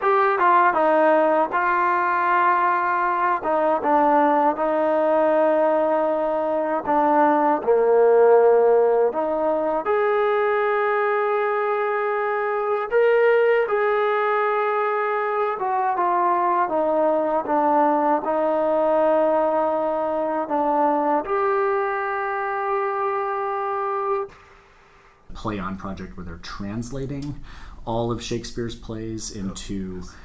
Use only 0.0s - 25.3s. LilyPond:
\new Staff \with { instrumentName = "trombone" } { \time 4/4 \tempo 4 = 79 g'8 f'8 dis'4 f'2~ | f'8 dis'8 d'4 dis'2~ | dis'4 d'4 ais2 | dis'4 gis'2.~ |
gis'4 ais'4 gis'2~ | gis'8 fis'8 f'4 dis'4 d'4 | dis'2. d'4 | g'1 | }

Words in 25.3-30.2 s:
Play On project, where they're translating all of Shakespeare's plays into